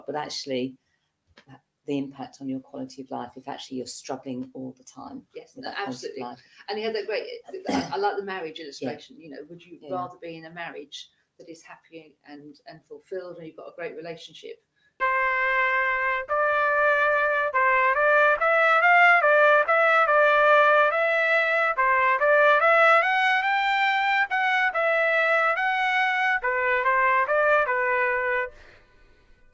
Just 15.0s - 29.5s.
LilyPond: \new Staff \with { instrumentName = "trumpet" } { \time 4/4 \tempo 4 = 142 c''2. d''4~ | d''2 c''4 d''4 | e''4 f''4 d''4 e''4 | d''2 e''2 |
c''4 d''4 e''4 fis''4 | g''2 fis''4 e''4~ | e''4 fis''2 b'4 | c''4 d''4 b'2 | }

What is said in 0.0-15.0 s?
But actually, the impact on your quality of life if actually you're struggling all the time yes, no, that quality of absolutely. And he had that great. I, I like the marriage illustration. You know, would you Yeah. rather be in a marriage that is happy and and fulfilled, and you've got a great relationship,